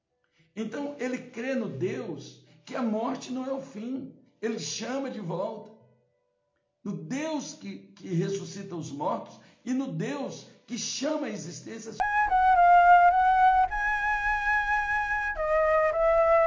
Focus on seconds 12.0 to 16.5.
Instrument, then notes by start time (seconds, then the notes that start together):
flute
12.00 G#5
12.29 F#5
12.55 F5
13.10 F#5
13.69 G#5
15.36 D#5
15.92 E5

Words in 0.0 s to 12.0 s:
Então, ele crê no Deus que a morte não é o fim, ele chama de volta. No Deus que, que ressuscita os mortos e no Deus que chama à existência as